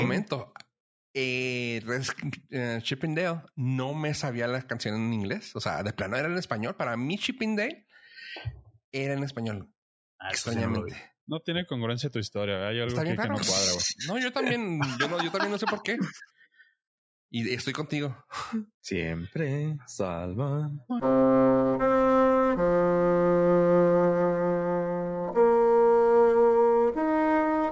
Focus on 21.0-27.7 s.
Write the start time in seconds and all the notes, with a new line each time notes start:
21.01 C3
21.79 C4
22.56 F3
25.34 A#3
26.95 D#4